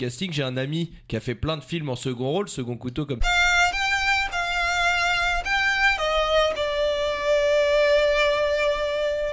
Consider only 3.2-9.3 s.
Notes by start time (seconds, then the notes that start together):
3.23 F5
3.72 G5
4.32 F5
5.44 G5
5.98 D#5
6.56 D5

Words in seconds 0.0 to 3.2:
castings. J'ai un ami qui a fait plein de films en second rôle, second couteau comme